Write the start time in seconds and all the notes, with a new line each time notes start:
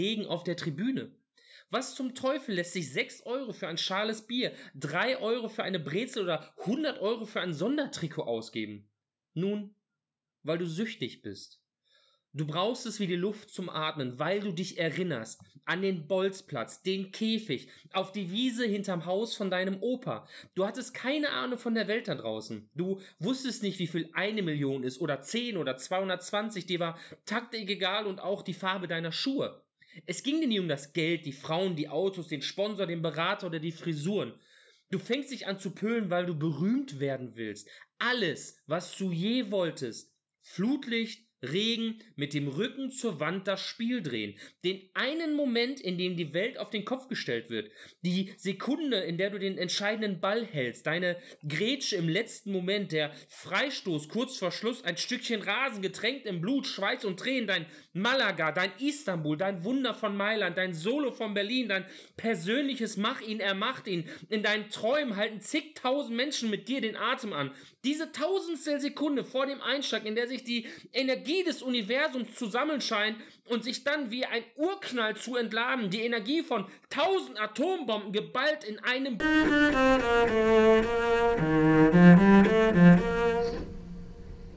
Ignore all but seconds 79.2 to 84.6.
79.20 D#4
79.49 D4
79.73 C4
80.00 A#3
80.29 A3
80.83 A#3
81.39 D#3
81.92 F3
82.17 G3
82.46 A3
82.74 F3
82.98 A#3